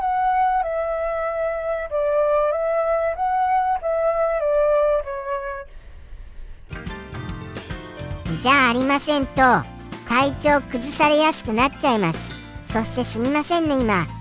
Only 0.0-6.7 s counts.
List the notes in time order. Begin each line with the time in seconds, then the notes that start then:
0.00 F#5
0.62 E5
1.90 D5
2.51 E5
3.16 F#5
3.82 E5
4.40 D5
5.04 C#5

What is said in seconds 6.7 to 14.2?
じゃあありませんと体調崩されやすくなっちゃいます。そしてすみませんね今。